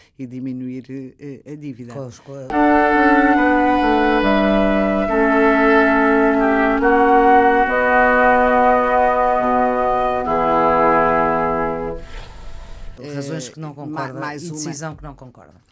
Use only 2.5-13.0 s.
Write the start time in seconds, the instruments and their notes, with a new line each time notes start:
2.50 bassoon D4, clarinet D4, oboe A4, flute F#5
2.94 bassoon C#4
3.35 bassoon B3, oboe B4
3.81 bassoon A3
4.22 bassoon G3, flute E5
5.08 bassoon A3, clarinet C#4, oboe A4
6.39 oboe G4
6.79 bassoon A#3, oboe F#4, flute F#5
7.65 clarinet B3, bassoon B3, flute D#5
9.39 bassoon B2
10.24 bassoon E3, oboe E4, flute G#4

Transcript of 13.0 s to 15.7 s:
razões que não eh, concordam mais decisão que não concorda.